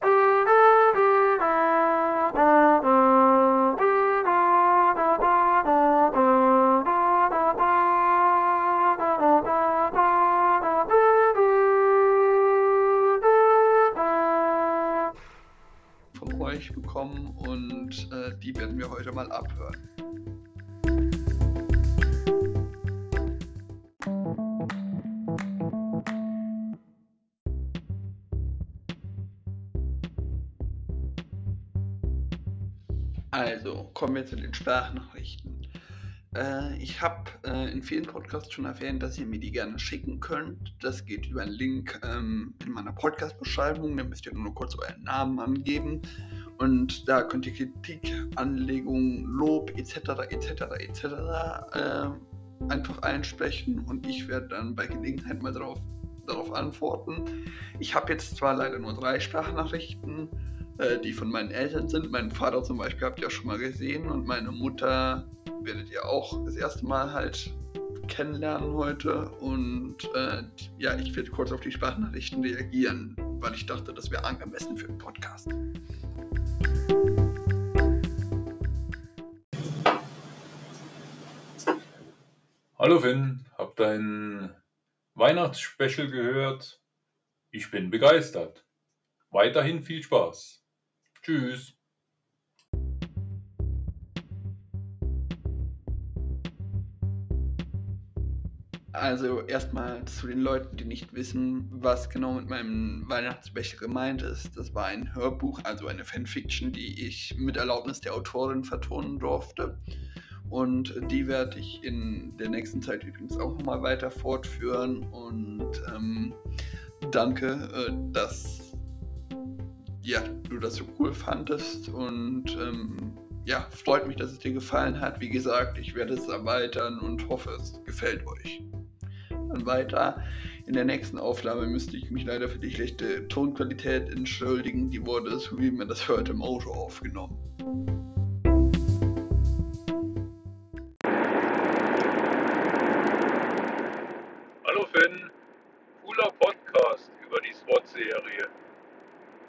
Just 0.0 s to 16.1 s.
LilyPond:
\new Staff \with { instrumentName = "trombone" } { \time 4/4 \tempo 4 = 127 g'4 a'4 g'4 e'4~ | e'4 d'4 c'2 | g'4 f'4. e'8 f'4 | d'4 c'4. f'4 e'8 |
f'2. e'8 d'8 | e'4 f'4. e'8 a'4 | g'1 | a'4. e'2~ e'8 | }